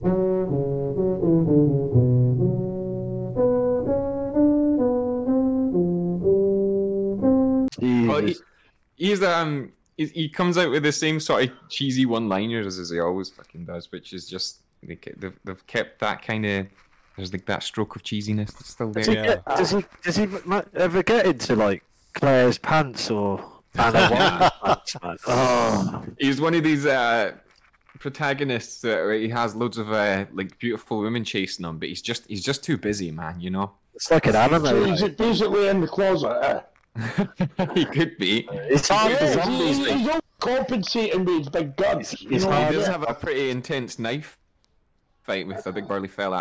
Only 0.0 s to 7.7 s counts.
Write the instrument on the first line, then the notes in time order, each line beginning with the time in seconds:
tuba
0.03 F#3
0.49 C#3
0.96 F#3
1.22 E3
1.46 D3
1.67 C#3
1.93 B2
2.38 F#3
3.36 B3
3.86 C#4
4.33 D4
4.78 B3
5.26 C4
5.72 F3
6.22 G3
7.21 C4